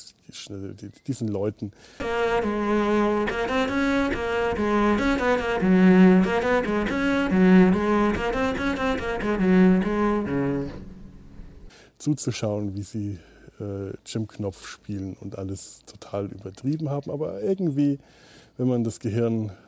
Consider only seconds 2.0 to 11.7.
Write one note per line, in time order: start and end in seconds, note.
2.00 2.42 A#3
2.42 3.27 G#3
3.29 3.48 A#3
3.48 3.68 C4
3.68 4.10 C#4
4.14 4.56 A#3
4.56 4.98 G#3
4.98 5.19 C#4
5.19 5.39 B3
5.39 5.60 A#3
5.61 6.24 F#3
6.24 6.42 A#3
6.42 6.63 B3
6.65 6.86 G#3
6.89 7.30 C#4
7.30 7.72 F#3
7.73 8.15 G#3
8.15 8.33 A#3
8.33 8.54 C4
8.57 8.77 C#4
8.77 8.98 C4
8.99 9.20 A#3
9.22 9.39 G#3
9.39 9.81 F#3
9.83 10.25 G#3
10.25 10.68 C#3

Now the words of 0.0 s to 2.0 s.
diesen Leuten